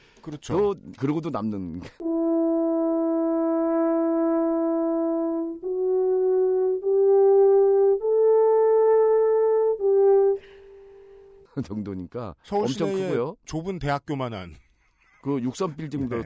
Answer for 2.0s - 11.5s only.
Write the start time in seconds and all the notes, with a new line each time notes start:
2.00 E4
5.62 F#4
6.81 G4
8.00 A4
9.79 G4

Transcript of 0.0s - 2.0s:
그렇죠. 또 그러고도 남는